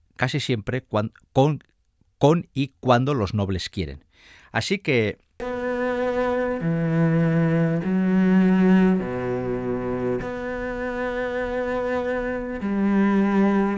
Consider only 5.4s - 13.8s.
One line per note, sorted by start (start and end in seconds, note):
5.40 6.60 B3
6.60 7.80 E3
7.83 8.99 F#3
8.99 10.19 B2
10.21 12.60 B3
12.60 13.77 G3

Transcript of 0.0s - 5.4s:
casi siempre con, con, y cuando los nobles quieren. Así que